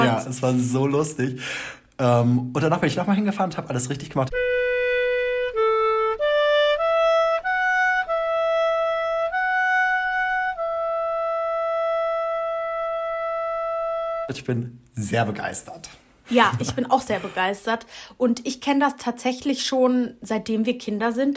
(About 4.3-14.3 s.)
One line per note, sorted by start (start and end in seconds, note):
4.32 5.53 B4
5.53 6.16 A4
6.18 6.77 D5
6.77 7.40 E5
7.42 8.05 F#5
8.06 9.30 E5
9.30 10.55 F#5
10.55 14.29 E5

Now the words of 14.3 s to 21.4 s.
und Ich bin sehr begeistert. Ja, ich bin auch sehr begeistert. Und ich kenne das tatsächlich schon, seitdem wir Kinder sind.